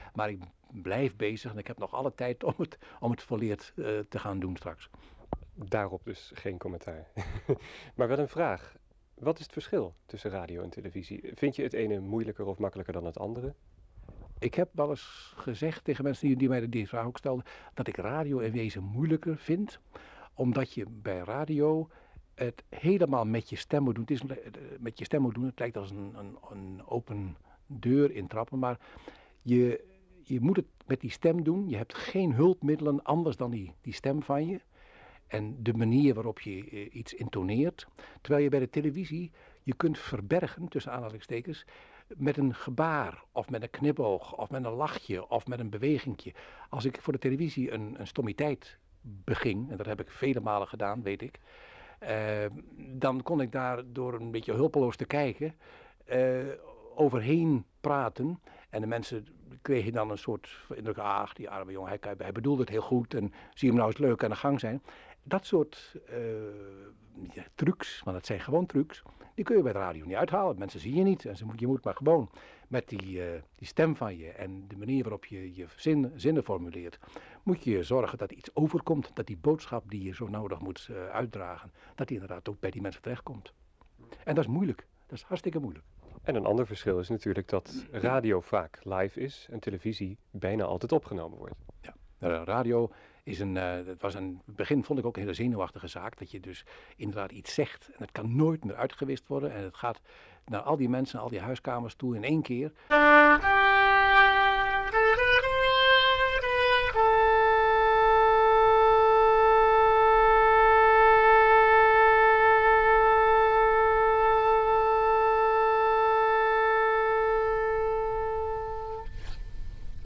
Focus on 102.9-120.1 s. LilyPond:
\new Staff \with { instrumentName = "oboe" } { \time 4/4 \tempo 4 = 119 d'4 g'2. | a'8 b'8 c''2 b'4 | a'1~ | a'1~ |
a'1~ | a'1~ | a'1~ | a'1 | }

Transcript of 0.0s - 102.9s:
Maar ik blijf bezig en ik heb nog alle tijd om het, om het volleerd uh, te gaan doen straks. Daarop dus geen commentaar. maar wel een vraag. Wat is het verschil tussen radio en televisie? Vind je het ene moeilijker of makkelijker dan het andere? Ik heb wel eens gezegd tegen mensen die, mij de vraag ook stelden, dat ik radio in wezen moeilijker vind. Omdat je bij radio het helemaal met je stem moet doen. Het is eh, met je stem moet doen. Het lijkt als een, een, een open deur intrappen, maar je, je moet het met die stem doen. Je hebt geen hulpmiddelen anders dan die, die stem van je. En de manier waarop je eh, iets intoneert. Terwijl je bij de televisie je kunt verbergen, tussen aanhalingstekens, met een gebaar of met een knipoog of met een lachje of met een bewegingje. Als ik voor de televisie een, een stommiteit beging, en dat heb ik vele malen gedaan, weet ik. Uh, dan kon ik daar door een beetje hulpeloos te kijken uh, overheen praten. En de mensen kregen dan een soort indruk, ach die arme jongen, hij, hij bedoelde het heel goed en zie hem nou eens leuk aan de gang zijn. Dat soort uh, ja, trucs, want dat zijn gewoon trucs, die kun je bij de radio niet uithalen. Mensen zien je niet en ze moet, je moet maar gewoon met die, uh, die stem van je en de manier waarop je je zin, zinnen formuleert, moet je zorgen dat iets overkomt, dat die boodschap die je zo nodig moet uh, uitdragen, dat die inderdaad ook bij die mensen terechtkomt. En dat is moeilijk, dat is hartstikke moeilijk. En een ander verschil is natuurlijk dat radio vaak live is en televisie bijna altijd opgenomen wordt. Ja, radio is een, het was een, begin vond ik ook een hele zenuwachtige zaak. Dat je dus inderdaad iets zegt en het kan nooit meer uitgewist worden. En het gaat naar al die mensen, al die huiskamers toe in één keer.